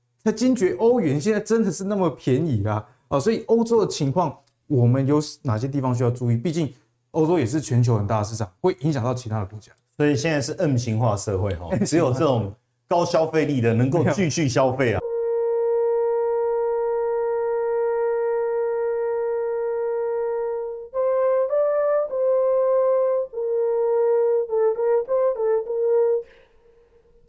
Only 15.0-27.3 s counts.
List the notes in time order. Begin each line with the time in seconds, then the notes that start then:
15.00 A#4
20.92 C5
21.49 D5
22.10 C5
23.32 A#4
24.49 A4
24.75 A#4
25.07 C5
25.35 A4
25.66 A#4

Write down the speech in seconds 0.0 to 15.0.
才惊觉欧元现在真的是那么便宜啦啊！所以欧洲的情况。我们有哪些地方需要注意？毕竟欧洲也是全球很大的市场，会影响到其他的国家。所以现在是 M 型化社会哈， 只有这种 高消费力的能够继续消费啊？